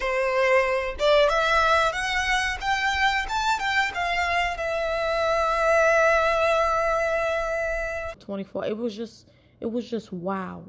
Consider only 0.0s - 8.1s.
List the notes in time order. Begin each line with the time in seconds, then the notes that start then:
0.00 C5
0.99 D5
1.29 E5
1.92 F#5
2.61 G5
3.28 A5
3.59 G5
3.94 F5
4.57 E5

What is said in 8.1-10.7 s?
24. It was just, it was just wow.